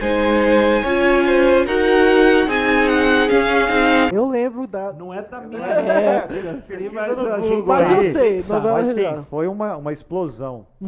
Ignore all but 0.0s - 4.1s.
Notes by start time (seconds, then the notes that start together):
0.00 G#3 D#4 C5 G#5
0.82 C#4 F4 C#5
1.26 C5
1.66 D#4 F#4 A#4 F#5
2.46 C4 D#4 G#4 G#5
2.88 F#5
3.29 C#4 F5
3.68 C4 D#4